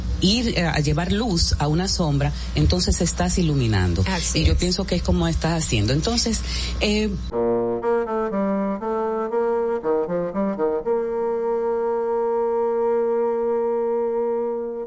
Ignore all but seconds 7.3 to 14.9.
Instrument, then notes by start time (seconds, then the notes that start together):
bassoon
7.31 A#2
7.81 A#3
8.05 A3
8.30 G3
8.79 A3
9.30 A#3
9.82 D#3
10.07 F3
10.33 G3
10.56 D#3
10.84 A#3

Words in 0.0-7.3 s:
ir eh, a llevar luz a una sombra, entonces estás iluminando. Así y yo pienso que es como estás haciendo. Entonces, eh,